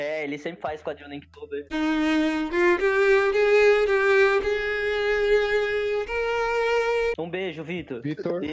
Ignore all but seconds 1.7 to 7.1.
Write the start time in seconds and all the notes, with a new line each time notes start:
1.70 D#4
2.51 F4
2.79 G4
3.32 G#4
3.86 G4
4.42 G#4
6.06 A#4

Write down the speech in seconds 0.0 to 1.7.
É, ele sempre faz quadrinho no Inktober.